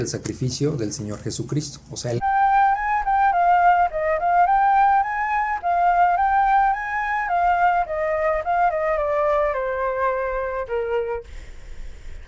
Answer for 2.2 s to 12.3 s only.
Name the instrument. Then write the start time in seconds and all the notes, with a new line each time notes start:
flute
2.20 G5
2.75 G#5
3.05 G5
3.32 F5
3.91 D#5
4.19 F5
4.46 G5
5.02 G#5
5.62 F5
6.16 G5
6.73 G#5
7.28 F5
7.86 D#5
8.44 F5
8.70 D#5
8.97 D5
9.53 C5
10.67 A#4